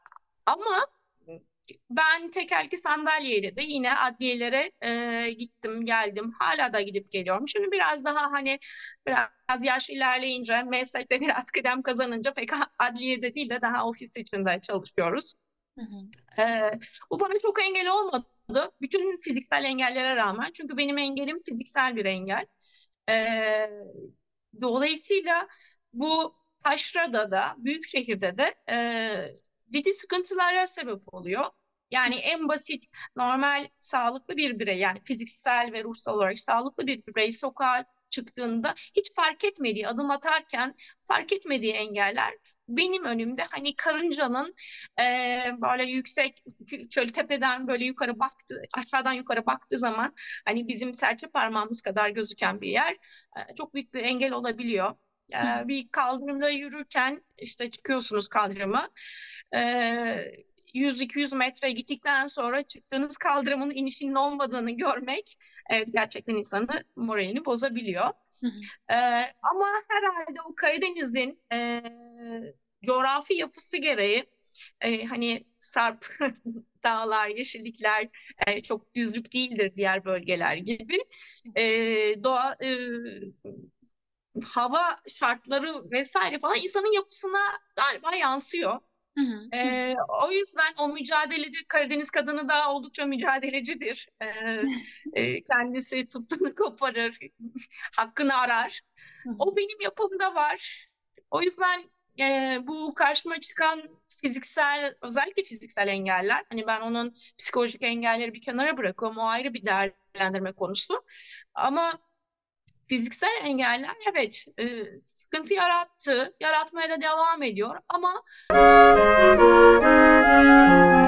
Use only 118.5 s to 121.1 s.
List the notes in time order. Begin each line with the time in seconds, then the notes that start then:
118.50 C#3 G#4 C#5 F5
118.94 G#3 C5 D#5
119.17 F#4
119.36 A#3 F4 A#4 C#5
119.80 C4 D#4 G#4 D#5
120.22 C#4 F5
120.46 F#5
120.66 F3 G#5
120.88 C4